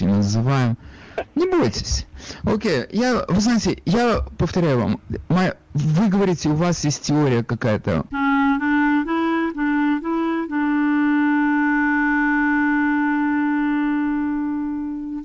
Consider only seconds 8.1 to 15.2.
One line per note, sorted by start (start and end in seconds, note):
8.12 8.58 C#4
8.58 9.05 D4
9.05 9.52 E4
9.54 10.00 D4
10.00 10.47 E4
10.47 15.23 D4